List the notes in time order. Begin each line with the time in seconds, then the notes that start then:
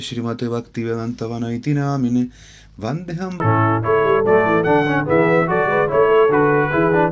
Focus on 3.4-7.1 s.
3.40 A2 C#4 E4 A4
3.82 A3 E4 A4 C#5
4.04 G3
4.25 F#3 A3 D5
4.45 E3
4.63 D3 D4 F#5
4.86 C#4
5.05 E3 B3 G#4 E5
5.46 F#3 F#4 A4 D5
5.66 G#3 B4
5.87 A3 E4 C#5
6.08 A4
6.29 D3 F#4 B4
6.70 E3 E4 G#4
6.92 D4